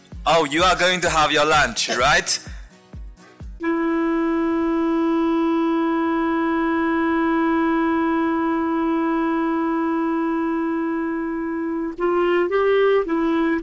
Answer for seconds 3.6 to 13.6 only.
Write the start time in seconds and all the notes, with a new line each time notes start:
3.60 E4
11.98 F4
12.49 G4
13.05 E4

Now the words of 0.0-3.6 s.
Oh, you are going to have your lunch, right?